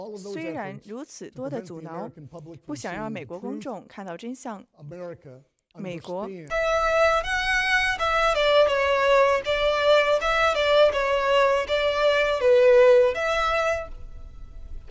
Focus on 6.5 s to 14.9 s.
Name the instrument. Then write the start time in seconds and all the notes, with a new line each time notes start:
violin
6.50 E5
7.23 F#5
7.98 E5
8.35 D5
8.67 C#5
9.45 D5
10.21 E5
10.54 D5
10.92 C#5
11.68 D5
12.40 B4
13.14 E5